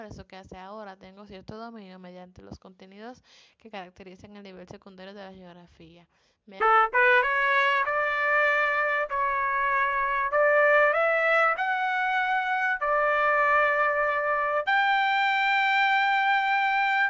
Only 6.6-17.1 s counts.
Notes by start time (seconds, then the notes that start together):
6.60 A4
6.93 B4
7.22 C#5
7.85 D5
9.09 C#5
10.31 D5
10.93 E5
11.57 F#5
12.80 D5
14.66 G5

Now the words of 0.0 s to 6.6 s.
eso que hasta ahora tengo cierto dominio mediante los contenidos que caracterizan el nivel secundario de la geografía. Me